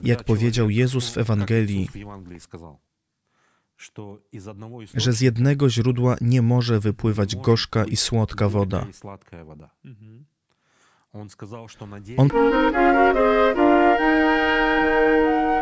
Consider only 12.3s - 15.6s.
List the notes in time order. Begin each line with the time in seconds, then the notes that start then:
12.30 A#3 C#4 A#4
12.50 C4 D#4
12.71 C#4 F4 G#4 F5
12.92 F#4 A#4
13.12 C4 G#4 C5 D#5
13.53 D4 F4 A#4 F5
13.98 D#4 G5
14.80 D#3
15.23 F#5